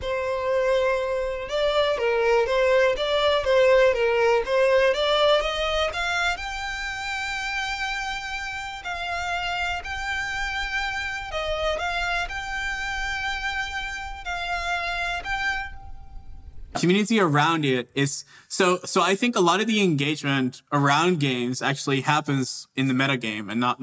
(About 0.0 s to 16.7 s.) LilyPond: \new Staff \with { instrumentName = "violin" } { \time 4/4 \tempo 4 = 122 c''2. d''4 | ais'4 c''4 d''4 c''4 | ais'4 c''4 d''4 dis''4 | f''4 g''2.~ |
g''2 f''2 | g''2. dis''4 | f''4 g''2.~ | g''4 f''2 g''4 | }